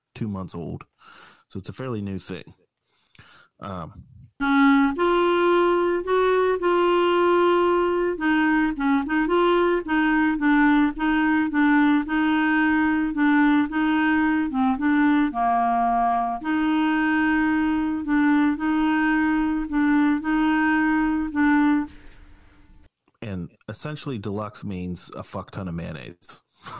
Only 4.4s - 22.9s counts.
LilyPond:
\new Staff \with { instrumentName = "clarinet" } { \time 4/4 \tempo 4 = 110 cis'4 f'2 fis'4 | f'2. dis'4 | cis'8 dis'8 f'4 dis'4 d'4 | dis'4 d'4 dis'2 |
d'4 dis'4. c'8 d'4 | ais2 dis'2~ | dis'4 d'4 dis'2 | d'4 dis'2 d'4 | }